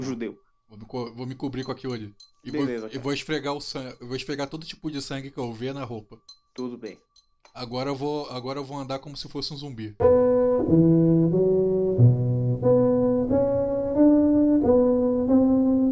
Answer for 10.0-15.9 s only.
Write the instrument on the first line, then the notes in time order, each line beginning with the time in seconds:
tuba
10.00 B3
10.67 E3
11.31 F#3
11.97 B2
12.62 B3
13.30 C#4
13.95 D4
14.63 B3
15.28 C4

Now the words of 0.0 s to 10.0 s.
judeu. Vou me, co- vou me cobrir com aquilo ali. E vou, Beleza, e cara. vou esfregar o sangue. Eu vou esfregar todo tipo de sangue que eu ver na roupa. Tudo bem. Agora eu vou, agora eu vou andar como se fosse um zumbi.